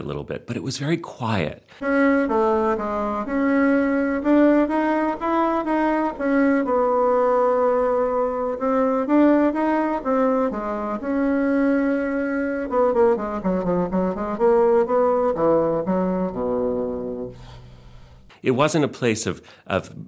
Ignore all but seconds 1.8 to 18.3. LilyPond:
\new Staff \with { instrumentName = "bassoon" } { \time 4/4 \tempo 4 = 124 cis'4 a4 gis4 cis'4~ | cis'4 d'4 dis'4 e'4 | dis'4 cis'4 b2~ | b2 c'4 d'4 |
dis'4 c'4 gis4 cis'4~ | cis'2~ cis'8 b8 ais8 gis8 | fis8 f8 fis8 gis8 ais4 b4 | e4 fis4 b,2 | }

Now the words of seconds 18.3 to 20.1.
It wasn't a place of, of